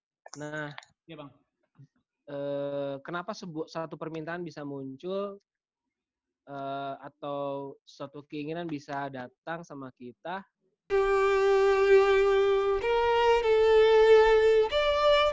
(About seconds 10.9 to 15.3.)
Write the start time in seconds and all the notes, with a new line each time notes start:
10.90 G4
12.81 A#4
13.43 A4
14.70 D5